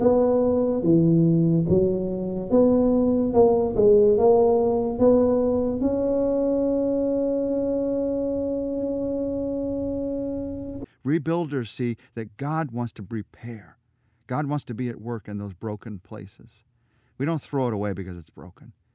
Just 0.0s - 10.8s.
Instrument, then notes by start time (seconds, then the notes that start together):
tuba
0.00 B3
0.82 E3
1.69 F#3
2.50 B3
3.33 A#3
3.76 G#3
4.17 A#3
4.98 B3
5.80 C#4